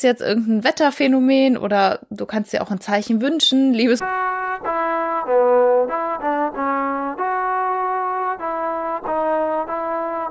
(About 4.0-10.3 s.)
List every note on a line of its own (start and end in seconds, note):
4.00 4.61 F#4
4.65 5.26 E4
5.26 5.88 B3
5.88 6.19 E4
6.20 6.52 D4
6.55 7.17 C#4
7.17 8.39 F#4
8.39 9.02 E4
9.06 9.67 D#4
9.67 10.30 E4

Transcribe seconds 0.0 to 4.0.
jetzt irgendein Wetterphänomen oder du kannst dir auch ein Zeichen wünschen, liebes